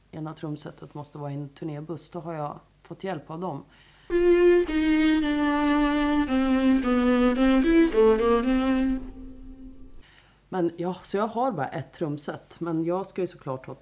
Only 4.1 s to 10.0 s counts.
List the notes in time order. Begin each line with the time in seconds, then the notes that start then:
4.10 F4
4.68 D#4
5.21 D4
6.27 C4
6.83 B3
7.36 C4
7.64 E4
7.92 A3
8.19 A#3
8.43 C4